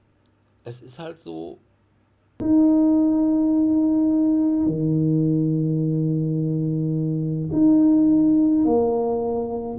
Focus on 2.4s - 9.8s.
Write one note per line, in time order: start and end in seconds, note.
2.40 4.66 D#4
4.66 7.49 D#3
7.52 8.65 D#4
8.65 9.78 A#3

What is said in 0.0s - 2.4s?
es ist halt so,